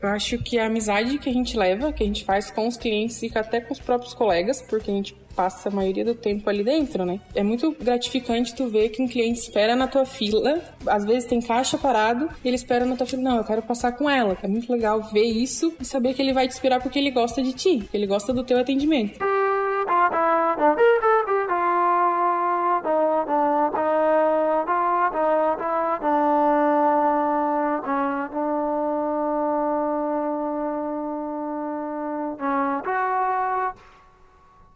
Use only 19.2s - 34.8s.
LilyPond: \new Staff \with { instrumentName = "trombone" } { \time 4/4 \tempo 4 = 132 g'4. f'8 e'4 d'8 ais'8 | a'8 g'8 f'2. | dis'4 d'4 dis'2 | f'4 dis'4 e'4 d'4~ |
d'2. cis'4 | d'1~ | d'1~ | d'4 cis'4 fis'2 | }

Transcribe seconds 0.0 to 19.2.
Eu acho que a amizade que a gente leva, que a gente faz com os clientes, fica até com os próprios colegas, porque a gente passa a maioria do tempo ali dentro, né? É muito gratificante tu ver que um cliente espera na tua fila, às vezes tem caixa parado, e ele espera na tua fila, não, eu quero passar com ela. É muito legal ver isso e saber que ele vai te esperar porque ele gosta de ti, ele gosta do teu atendimento.